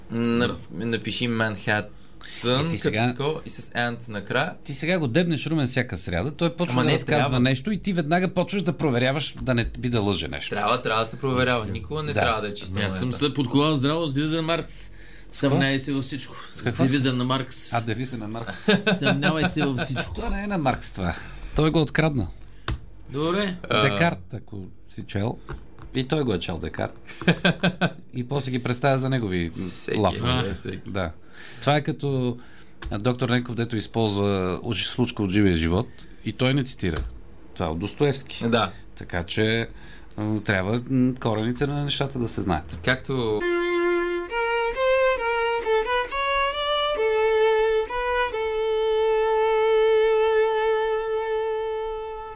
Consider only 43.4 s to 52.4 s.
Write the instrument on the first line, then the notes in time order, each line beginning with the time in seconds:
violin
43.40 F4
44.29 A#4
44.75 C5
45.17 A#4
45.64 A4
45.84 B4
46.10 C#5
46.53 D5
46.96 A4
47.88 B4
48.32 A4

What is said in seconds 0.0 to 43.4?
На, напиши Manhattan Е, ти сега- и с Ant накрая. Ти сега го дебнеш Румен всяка сряда, той почва Ама да не, разказва трябва. нещо и ти веднага почваш да проверяваш да не би да лъже нещо. Трябва, трябва да се проверява. Никога не Да. трябва да е чиста Ами Аз съм се подковал здраво с девиза на Маркс. Съмнявай се във всичко. С какво? девиза на Маркс. А, девиза на Маркс. Съмнявай се във всичко. Това не е на Маркс това. Той го открадна. Добре. Декарт, ако си чел. И той го е чел Декарт. и после ги представя за негови лав. е. Да. Това е като доктор Ненков, дето използва случка от живия живот и той не цитира. Това е от Достоевски. Да. Така че трябва корените на нещата да се знаят. Както